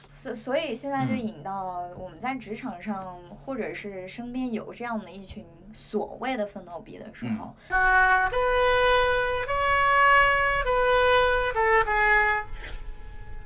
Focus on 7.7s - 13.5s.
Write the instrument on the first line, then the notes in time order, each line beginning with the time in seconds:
oboe
7.70 F#4
8.31 B4
9.47 C#5
10.65 B4
11.54 A4
11.86 G#4